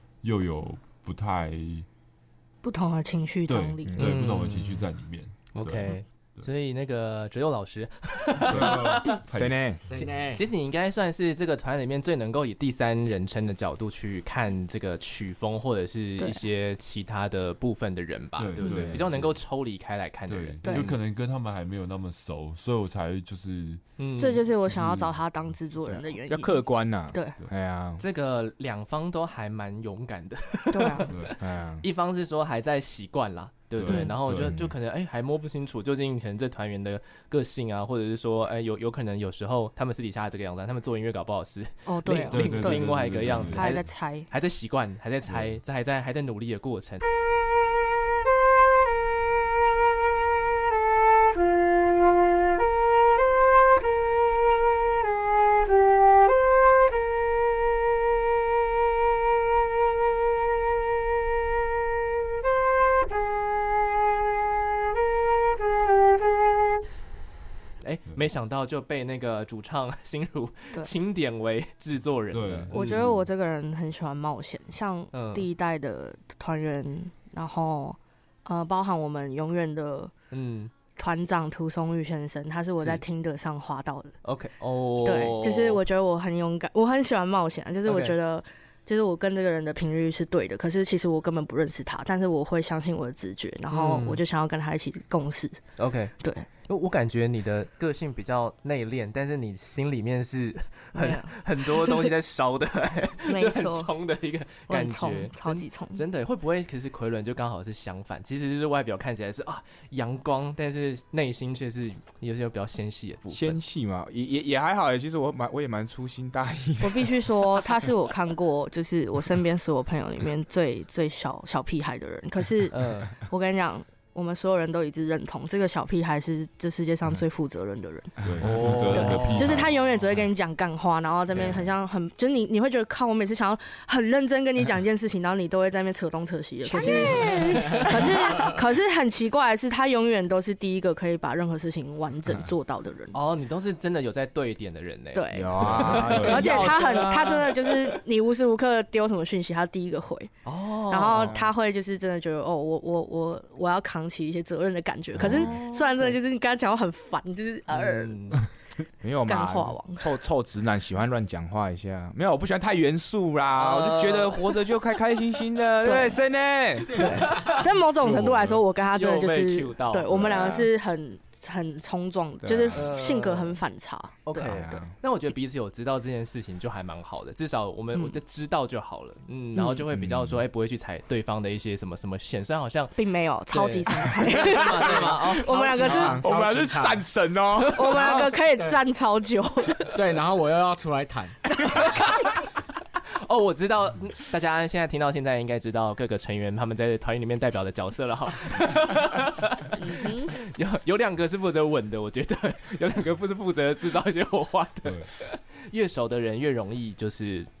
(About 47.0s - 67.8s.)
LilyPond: \new Staff \with { instrumentName = "flute" } { \time 4/4 \tempo 4 = 97 ais'2 c''4 ais'4~ | ais'2 a'4 f'4~ | f'4 ais'4 c''4 ais'4~ | ais'4 gis'4 g'4 c''4 |
ais'1~ | ais'1~ | ais'4 c''4 gis'2~ | gis'4 ais'4 gis'8 g'8 gis'4 | }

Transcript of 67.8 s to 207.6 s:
哎，没想到就被那个主唱心如钦点为制作人。对，我觉得我这个人很喜欢冒险，像第一代的团员，然后呃，包含我们永远的嗯。团长涂松玉先生，他是我在听的上滑到的。OK，哦，对，就是我觉得我很勇敢，我很喜欢冒险，就是我觉得，就是我跟这个人的频率是对的。可是其实我根本不认识他，但是我会相信我的直觉，然后我就想要跟他一起共事。OK，对，因为我感觉你的个性比较内敛，但是你心里面是很很多东西在烧的，就很冲的一个感觉，超级冲，真的会不会？可是奎伦就刚好是相反，其实就是外表看起来是啊阳光，但是内心却是有些比较纤细的部分。纤细嘛，也也也还好诶。其实我蛮我也蛮粗心大意。我必须说，他是我看过就是我身边所有朋友里面最最小小屁孩的人。可是，我跟你讲。我们所有人都一致认同，这个小屁孩是这世界上最负责任的人。对，负责任的屁孩，就是他永远只会跟你讲干话，然后这边很像很，就是你你会觉得，靠，我每次想要很认真跟你讲一件事情，然后你都会在那边扯东扯西的。可是，可是，可是很奇怪的是，他永远都是第一个可以把任何事情完整做到的人。哦，你都是真的有在对点的人呢？对，有啊。而且他很，他真的就是你无时无刻丢什么讯息，他第一个回。哦。然后他会就是真的觉得，哦，我我我我要扛起一些责任的感觉，可是虽然真的就是你刚才讲话很烦，就是呃，没有嘛，干话王，臭臭直男喜欢乱讲话一下，没有，我不喜欢太严肃啦，我就觉得活着就开开心心的，对，真的，对，在某种程度来说， 我跟他真的就是，对，我们两个是很。很冲撞的，就是性格很反差。OK，对。那我觉得彼此有知道这件事情就还蛮好的，至少我们我就知道就好了。嗯，然后就会比较说，哎，不会去踩对方的一些什么什么线，虽然好像并没有超级常踩，对吗？哦， 我们两个是，我们俩是战神哦， 我们两个可以站超久。对，然后我又要出来谈。哦，我知道大家现在听到现在应该知道各个成员他们在团员里面代表的角色了哈。有有两个是负责稳的，我觉得有两个不是负责制造一些火花的。越熟的人越容易就是。